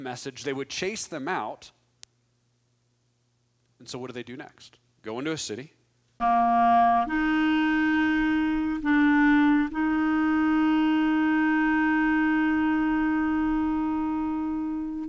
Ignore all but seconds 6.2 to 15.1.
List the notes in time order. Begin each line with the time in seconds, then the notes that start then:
6.20 A#3
7.07 D#4
8.82 D4
9.71 D#4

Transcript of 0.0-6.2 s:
message, they would chase them out. And so, what do they do next? Go into a city.